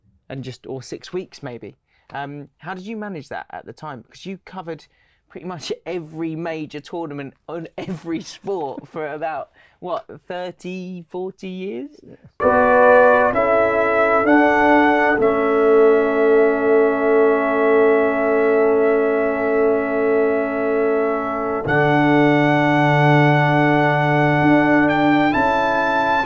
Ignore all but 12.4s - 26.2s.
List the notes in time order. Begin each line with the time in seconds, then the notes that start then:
12.40 B3 F#4 B4 D5
13.32 C#4 E4 A4 E5
14.23 D4 F#5
15.18 A3 C#4 E5
21.65 D3 D4 F#5
24.41 D4
24.88 G5
25.31 C#4 E4 A5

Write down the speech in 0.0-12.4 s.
and just or six weeks maybe. Um, how did you manage that at the time? Because you covered pretty much every major tournament on every sport for about what 30 40 years